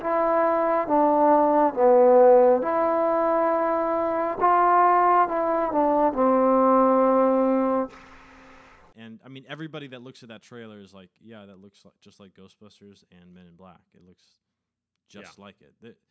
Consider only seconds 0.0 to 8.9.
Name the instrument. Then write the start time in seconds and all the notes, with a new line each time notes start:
trombone
0.00 E4
0.87 D4
1.74 B3
2.61 E4
4.40 F4
5.28 E4
5.71 D4
6.13 C4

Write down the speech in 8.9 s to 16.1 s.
and I mean everybody that looks at that trailer is like, yeah, that looks like, just like Ghostbusters and Men in Black. It looks just like it. Th-